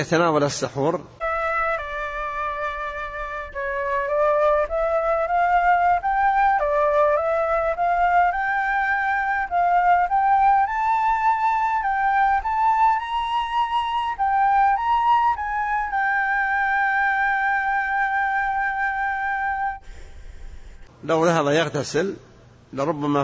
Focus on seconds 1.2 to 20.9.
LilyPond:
\new Staff \with { instrumentName = "flute" } { \time 4/4 \tempo 4 = 103 e''4 d''2. | cis''4 d''4 e''4 f''4~ | f''16 g''4 d''4 e''4 f''8.~ | f''16 g''2 f''4 g''8.~ |
g''16 a''2 g''4 a''8.~ | a''16 ais''2 g''4 ais''8.~ | ais''16 gis''4 g''2~ g''8.~ | g''1 | }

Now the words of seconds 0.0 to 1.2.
يتناول السحور